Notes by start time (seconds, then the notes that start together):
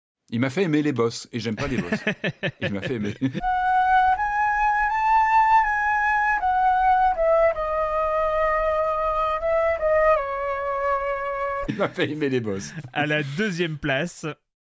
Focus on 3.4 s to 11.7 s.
3.40 F#5
4.16 G#5
4.89 A5
5.64 G#5
6.39 F#5
7.16 E5
7.54 D#5
9.40 E5
9.79 D#5
10.16 C#5